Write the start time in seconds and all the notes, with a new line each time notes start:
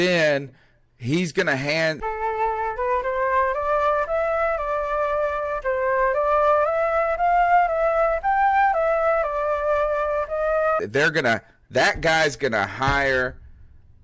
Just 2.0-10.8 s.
2.01 A4
2.76 B4
3.02 C5
3.54 D5
4.06 E5
4.57 D5
5.63 C5
6.14 D5
6.65 E5
7.17 F5
7.68 E5
8.22 G5
8.73 E5
9.23 D5
10.28 D#5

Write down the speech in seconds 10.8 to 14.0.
they're going to, that guy's going to hire